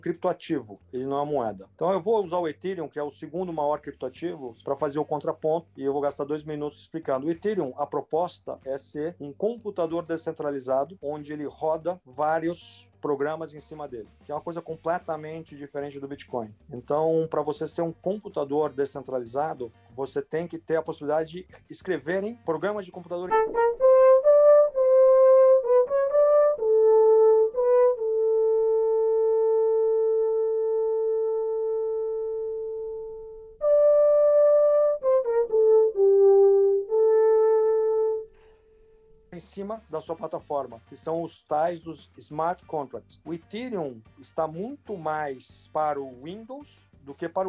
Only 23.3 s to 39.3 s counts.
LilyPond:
\new Staff \with { instrumentName = "horn" } { \time 4/4 \tempo 4 = 128 a'8 ais'8 c''4 d''4 c''4~ | c''4 b'8 cis''8 d''4 a'4~ | a'4 b'4 a'2~ | a'1~ |
a'1~ | a'2 d''2~ | d''4 c''8 ais'8 a'4 g'4~ | g'4 a'2. | }